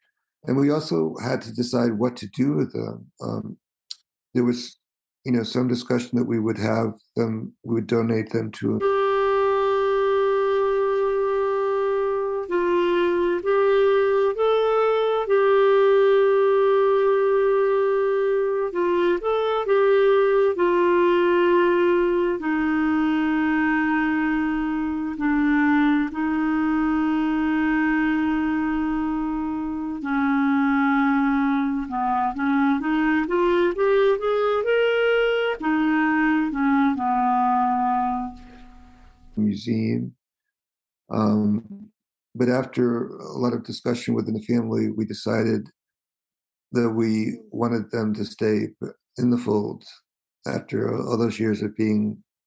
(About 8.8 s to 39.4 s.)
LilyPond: \new Staff \with { instrumentName = "clarinet" } { \time 4/4 \tempo 4 = 65 g'1 | f'4 g'4 a'4 g'4~ | g'2~ g'8. f'8 a'8 g'16~ | g'8. f'2 dis'4~ dis'16~ |
dis'4.~ dis'16 d'4 dis'4~ dis'16~ | dis'2. cis'4~ | cis'4 b8 cis'8 dis'8 f'8 g'8 gis'8 | ais'4 dis'4 cis'8 b4. | }